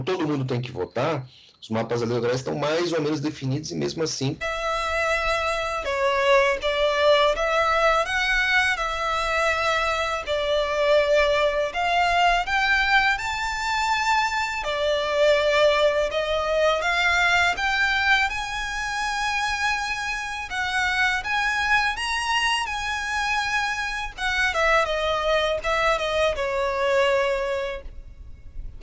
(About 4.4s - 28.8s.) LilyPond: \new Staff \with { instrumentName = "violin" } { \time 4/4 \tempo 4 = 82 e''2 cis''4 d''4 | e''4 fis''4 e''2 | d''2 f''4 g''4 | a''2 d''2 |
dis''4 f''4 g''4 gis''4~ | gis''2 fis''4 gis''4 | ais''4 gis''2 fis''8 e''8 | dis''4 e''8 dis''8 cis''2 | }